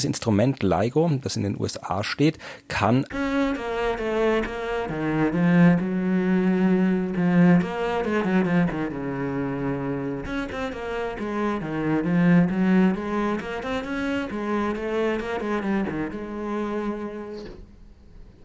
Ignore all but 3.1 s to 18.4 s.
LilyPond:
\new Staff \with { instrumentName = "cello" } { \time 4/4 \tempo 4 = 134 cis'4 ais4 a4 ais4 | dis4 f4 fis2~ | fis4 f4 ais4 gis8 fis8 | f8 dis8 cis2. |
cis'8 c'8 ais4 gis4 dis4 | f4 fis4 gis4 ais8 c'8 | cis'4 gis4 a4 ais8 gis8 | g8 dis8 gis2. | }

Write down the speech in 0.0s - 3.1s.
Instrument LIGO, das in den USA steht, kann